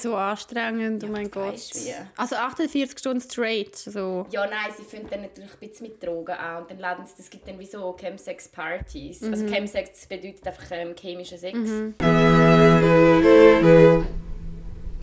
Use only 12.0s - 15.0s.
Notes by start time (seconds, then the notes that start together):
12.00 E3 B3 G#4 E5
12.81 E4 B4
13.21 A3 A4 C5
13.61 E3 G#4 B4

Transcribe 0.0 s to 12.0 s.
so anstrengend, oh mein du Gott. weisst wie. Also 48 Stunden straight, so. Ja, nein, sie fangen dann natürlich ein bisschen mit Drogen an und dann laden sie, es gibt dann wie so Chemsex-Partys. Also Chemsex bedeutet einfach ähm, chemischer Sex.